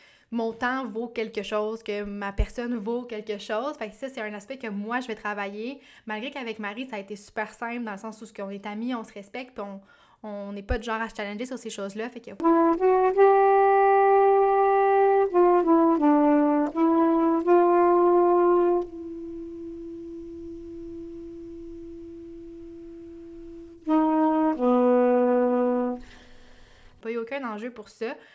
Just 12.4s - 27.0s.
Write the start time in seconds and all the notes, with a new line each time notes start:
12.40 E4
12.77 F#4
13.13 G4
15.29 F4
15.63 E4
15.97 D4
16.71 E4
17.42 F4
18.84 E4
23.83 D#4
24.55 B3